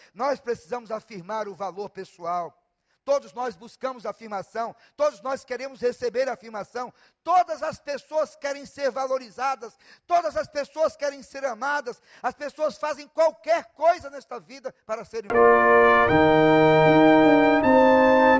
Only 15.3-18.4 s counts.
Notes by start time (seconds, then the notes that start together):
15.30 A#3 F4 A#4 D5
16.08 D#3 D#4 G5
16.85 D#4
17.23 D4
17.63 C4 C5 A5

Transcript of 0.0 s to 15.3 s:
Nós precisamos afirmar o valor pessoal. Todos nós buscamos afirmação, todos nós queremos receber afirmação, todas as pessoas querem ser valorizadas, todas as pessoas querem ser amadas, as pessoas fazem qualquer coisa nesta vida para serem